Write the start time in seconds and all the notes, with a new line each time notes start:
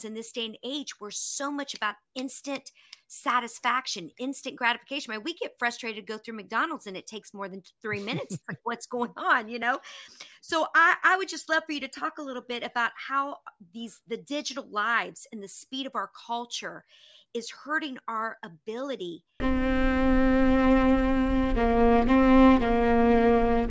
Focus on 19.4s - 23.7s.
19.40 C4
21.55 A#3
22.07 C4
22.60 A#3